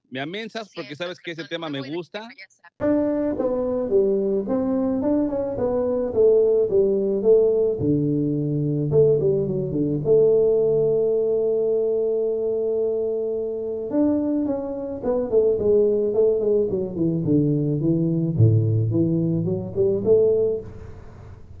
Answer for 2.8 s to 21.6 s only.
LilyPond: \new Staff \with { instrumentName = "tuba" } { \time 4/4 \tempo 4 = 108 d'4 b4 g4 c'4 | d'8 cis'8 b4 a4 g4 | a4 d2 a8 g8 | fis8 d8 a2.~ |
a1 | d'4 cis'4 b8 a8 gis4 | a8 gis8 fis8 e8 d4 e4 | a,4 e4 fis8 g8 a4 | }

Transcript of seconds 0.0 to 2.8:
Me amensas Sí, porque sabes que ese tema me gusta.